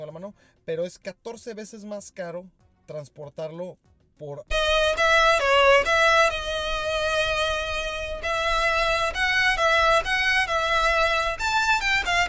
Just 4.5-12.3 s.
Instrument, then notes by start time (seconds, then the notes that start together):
violin
4.50 D#5
4.97 E5
5.39 C#5
5.85 E5
6.30 D#5
8.23 E5
9.14 F#5
9.57 E5
10.04 F#5
10.47 E5
11.39 A5
11.80 G5
12.05 F5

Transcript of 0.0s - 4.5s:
a la mano, pero es 14 veces más caro transportarlo por